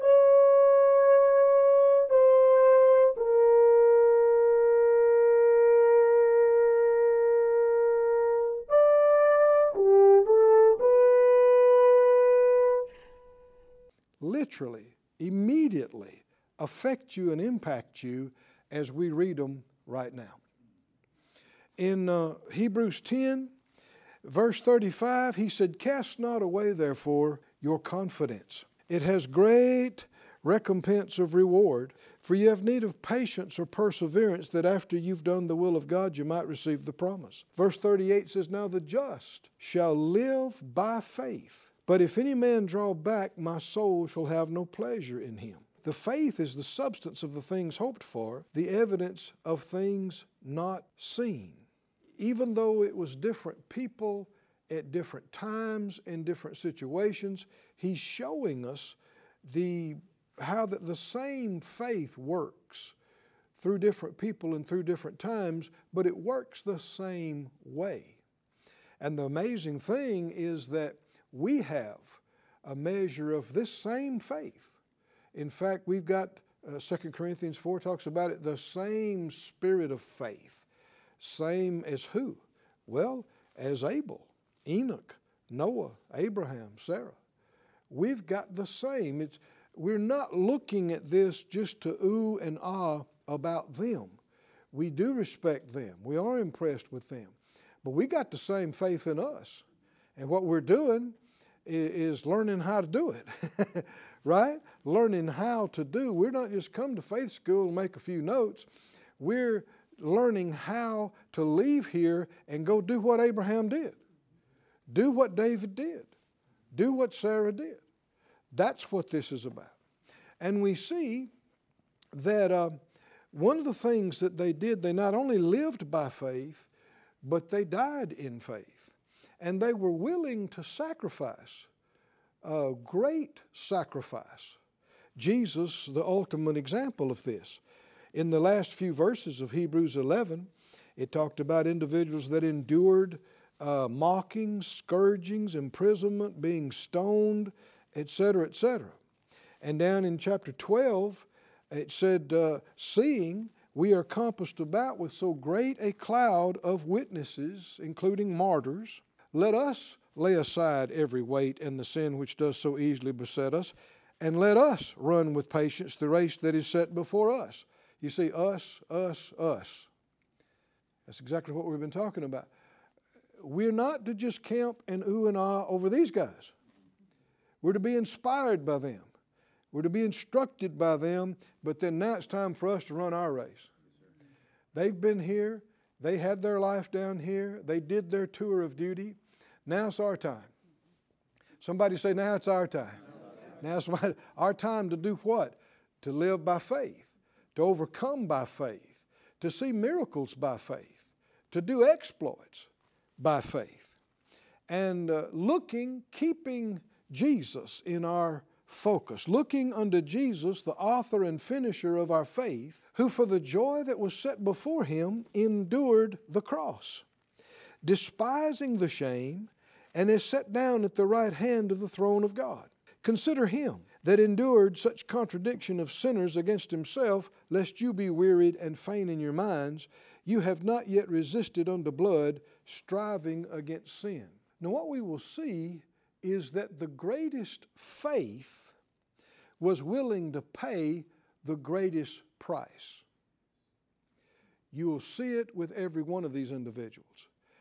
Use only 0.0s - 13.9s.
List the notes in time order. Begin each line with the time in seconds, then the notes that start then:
0.00 C#5
2.09 C5
3.17 A#4
8.68 D5
9.75 G4
10.25 A4
10.79 B4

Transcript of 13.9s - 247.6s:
literally, immediately affect you and impact you as we read them right now in uh, Hebrews 10, verse 35, he said, Cast not away, therefore, your confidence. It has great recompense of reward, for you have need of patience or perseverance, that after you've done the will of God, you might receive the promise. Verse 38 says, Now the just shall live by faith. But if any man draw back, my soul shall have no pleasure in him. The faith is the substance of the things hoped for, the evidence of things not seen. Even though it was different people at different times in different situations, he's showing us the how that the same faith works through different people and through different times, but it works the same way. And the amazing thing is that we have a measure of this same faith in fact, we've got uh, 2 Corinthians 4 talks about it, the same spirit of faith. Same as who? Well, as Abel, Enoch, Noah, Abraham, Sarah. we've got the same. It's, we're not looking at this just to ooh and ah about them. We do respect them, we are impressed with them, but we got the same faith in us. And what we're doing is learning how to do it, right? Learning how to do. We're not just come to faith school and make a few notes. We're learning how to leave here and go do what Abraham did, do what David did, do what Sarah did. That's what this is about. And we see that uh, one of the things that they did, they not only lived by faith, but they died in faith. And they were willing to sacrifice, a great sacrifice. Jesus, the ultimate example of this. In the last few verses of Hebrews 11, it talked about individuals that endured uh, mockings, scourgings, imprisonment, being stoned, etc., etc. And down in chapter 12, it said, uh, Seeing we are compassed about with so great a cloud of witnesses, including martyrs, let us lay aside every weight and the sin which does so easily beset us, and let us run with patience the race that is set before us. You see, us, us, us. That's exactly what we've been talking about. We're not to just camp and ooh and ah over these guys. We're to be inspired by them. We're to be instructed by them, but then now it's time for us to run our race. They've been here, they had their life down here, they did their tour of duty. Now it's our time. Somebody say, Now it's our time. Now it's our time to do what? To live by faith, to overcome by faith, to see miracles by faith, to do exploits by faith. And uh, looking, keeping Jesus in our focus, looking unto Jesus, the author and finisher of our faith, who for the joy that was set before him endured the cross, despising the shame, and is set down at the right hand of the throne of God. Consider him that endured such contradiction of sinners against himself, lest you be wearied and faint in your minds. You have not yet resisted unto blood, striving against sin. Now, what we will see is that the greatest faith was willing to pay the greatest price. You will see it with every one of these individuals.